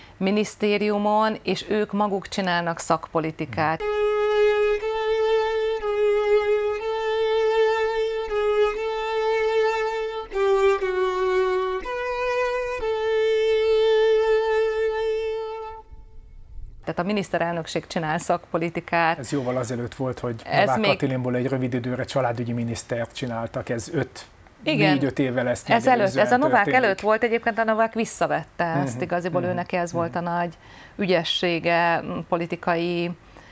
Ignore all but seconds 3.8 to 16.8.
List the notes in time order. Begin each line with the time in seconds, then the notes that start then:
3.80 G#4
4.80 A4
5.80 G#4
6.79 A4
8.28 G#4
8.76 A4
10.33 G4
10.81 F#4
11.84 B4
12.80 A4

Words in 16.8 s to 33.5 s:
Tehát a miniszterelnökség csinál szakpolitikát. Ez jóval azelőtt volt, hogy Novák még... Katilinból egy rövid időre családügyi minisztert csináltak, ez öt igen. négy-öt évvel ezt ez előtt, Ez a Novák történik. előtt volt, egyébként a Novák visszavette ezt, uh-huh. igaziból uh-huh. ő neki ez uh-huh. volt a nagy ügyessége, politikai